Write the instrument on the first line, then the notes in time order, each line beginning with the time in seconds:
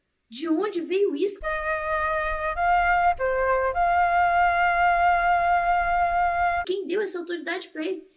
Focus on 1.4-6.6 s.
flute
1.42 D#5
2.55 F5
3.18 C5
3.73 F5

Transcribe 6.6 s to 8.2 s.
Quem deu essa autoridade para ele?